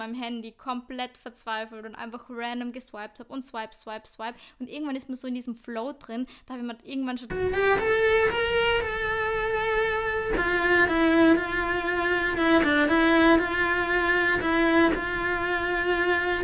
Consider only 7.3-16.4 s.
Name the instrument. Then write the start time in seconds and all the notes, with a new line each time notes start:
cello
7.30 F#4
7.53 G4
7.79 A4
8.30 A#4
8.80 A4
10.37 F4
10.88 E4
11.36 F4
12.37 E4
12.63 D4
12.88 E4
13.38 F4
14.41 E4
14.94 F4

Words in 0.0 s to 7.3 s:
meinem Handy komplett verzweifelt und einfach random geswiped habe und swipe, swipe, swipe. Und irgendwann ist man so in diesem Flow drin, da habe ich mir irgendwann schon